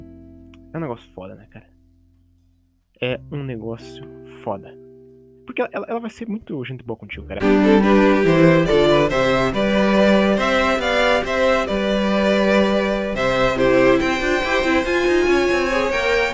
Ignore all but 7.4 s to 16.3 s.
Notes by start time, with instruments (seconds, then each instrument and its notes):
7.40 cello G3, viola B3, violin D4 G4
7.63 viola C4, violin A4
7.82 viola D4, violin G4 B4
8.23 cello E3, viola E4, violin C5
8.65 cello D3, viola F4, violin A4 D5
8.90 violin B4
9.09 cello C3, viola G4, violin C5 E5
9.52 cello G3, violin B4 D5
10.35 cello C4, violin C5 E5
10.78 cello B3, violin D5 F5
11.24 cello C4, violin C5 E5
11.67 cello G3, violin B4 D5
13.14 cello C3, violin C5 E5
13.56 viola E4, violin G4 C5
13.99 cello C4, violin C5 G5
14.20 cello D4, viola F4
14.43 cello E4, viola G4
14.62 cello C4, viola E4
14.85 cello F4, viola F4, violin G#5
15.07 cello D#4
15.26 cello C#4, violin C#5
15.51 cello C4
15.71 viola G#4
15.90 cello A#3, viola A#4, violin G5